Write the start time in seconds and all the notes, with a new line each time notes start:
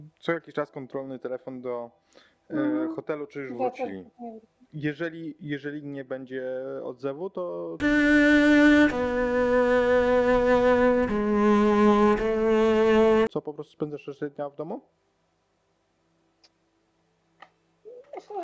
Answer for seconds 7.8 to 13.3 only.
7.80 D4
8.90 B3
11.08 G#3
12.18 A3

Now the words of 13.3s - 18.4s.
co, po prostu spędzasz resztę dnia w domu? Myślę,